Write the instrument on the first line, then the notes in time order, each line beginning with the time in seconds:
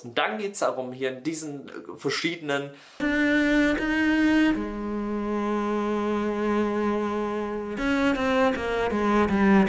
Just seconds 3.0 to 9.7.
cello
3.00 D4
3.78 D#4
4.55 G#3
7.77 C#4
8.15 C4
8.55 A#3
8.90 G#3
9.29 G3